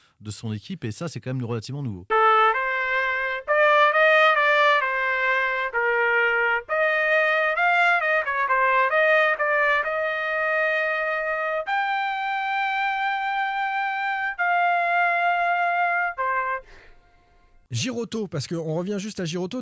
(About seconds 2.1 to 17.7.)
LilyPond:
\new Staff \with { instrumentName = "trumpet" } { \time 4/4 \tempo 4 = 132 a'4 c''2 d''4 | dis''4 d''4 c''2 | ais'2 dis''2 | f''4 dis''8 cis''8 c''4 dis''4 |
d''4 dis''2.~ | dis''4 g''2.~ | g''2. f''4~ | f''2. c''4 | }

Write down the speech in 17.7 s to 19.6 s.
Giroto, parce qu'on revient juste à Giroto.